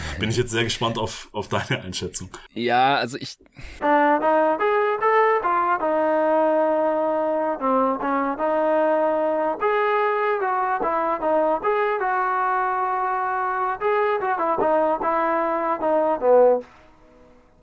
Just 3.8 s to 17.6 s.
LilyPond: \new Staff \with { instrumentName = "trombone" } { \time 4/4 \tempo 4 = 150 d'4 dis'4 gis'4 a'4 | f'4 dis'2.~ | dis'4. c'4 cis'4 dis'8~ | dis'2~ dis'8 gis'4.~ |
gis'8 fis'4 e'4 dis'4 gis'8~ | gis'8 fis'2.~ fis'8~ | fis'4 gis'4 fis'8 e'8 dis'4 | e'2 dis'4 b4 | }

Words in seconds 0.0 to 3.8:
Bin ich jetzt sehr gespannt auf, auf deine Einschätzung. Ja, also ich,